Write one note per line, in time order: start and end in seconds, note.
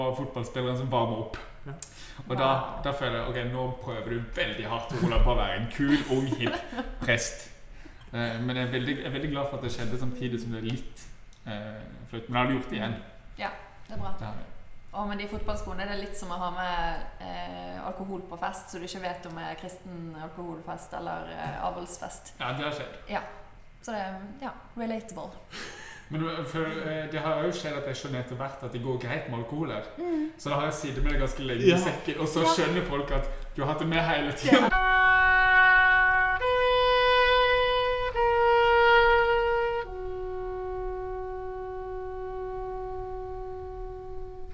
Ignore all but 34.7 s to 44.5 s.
34.70 36.39 F#4
36.39 38.11 B4
38.14 39.84 A#4
39.84 44.54 F#4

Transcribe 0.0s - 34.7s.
fotballspilleren som varmer opp. Ja. Og da, da føler jeg ok, nå prøver du veldig hardt Ola, på å være en kul, ung, hipp prest. Eh, men jeg er, veldig, jeg er veldig glad for at det skjedde samtidig som det er litt eh, flaut. Men jeg hadde gjort det igjen. Ja, Det er bra. Det. Og med de fotballskoene er det litt som å ha med eh, alkohol på fest, så du ikke vet om det er kristen alkoholfest eller eh, avholdsfest. Ja, det har skjedd. Så det er ja, relatable. Men for, eh, det har jo skjedd at jeg skjønner etter hvert at det går greit med alkohol her. Så da har jeg sittet med det ganske lenge i Ja. sekken, og så skjønner folk at du har hatt det med hele tiden.